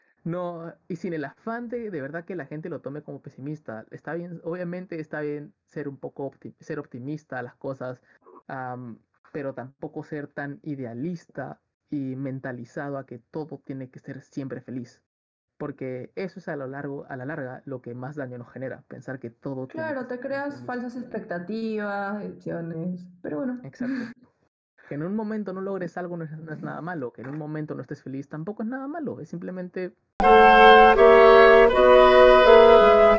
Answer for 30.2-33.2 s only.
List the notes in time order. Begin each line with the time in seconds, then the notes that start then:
30.20 A3 A4 C5 F#5
30.94 A#3 G4 C#5 E5
31.68 F#4 B4 D#5
31.74 B3
32.42 A#3 G#4 E5
32.80 G#3